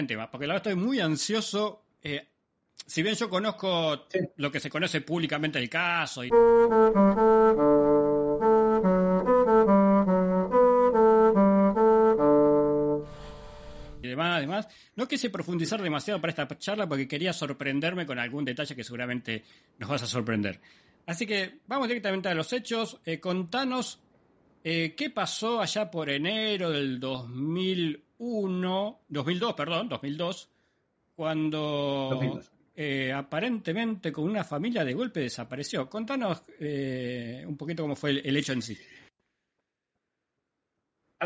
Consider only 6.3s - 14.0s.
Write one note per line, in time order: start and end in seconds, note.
6.30 6.68 A#3
6.68 6.89 A3
6.94 7.14 G3
7.14 7.55 A3
7.55 8.39 D3
8.39 8.81 A3
8.82 9.24 F#3
9.24 9.44 B3
9.44 9.65 A3
9.65 10.05 G3
10.05 10.47 F#3
10.50 10.91 B3
10.91 11.33 A3
11.33 11.74 G3
11.74 12.16 A3
12.16 13.00 D3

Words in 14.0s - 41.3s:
demás, demás, no quise profundizar demasiado para esta charla porque quería sorprenderme con algún detalle que seguramente nos vas a sorprender. Así que vamos directamente a los hechos. Eh, contanos Eh, ¿Qué pasó allá por enero del 2001, 2002, perdón, 2002, cuando eh, aparentemente con una familia de golpe desapareció? Contanos eh, un poquito cómo fue el, hecho en sí. A